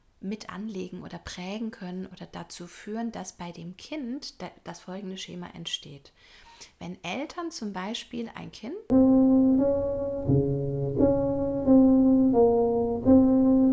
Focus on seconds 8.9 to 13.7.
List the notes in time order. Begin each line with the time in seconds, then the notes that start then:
8.90 C4
9.57 C#4
10.27 C#3
10.99 C#4
11.65 C4
12.33 A#3
13.05 C4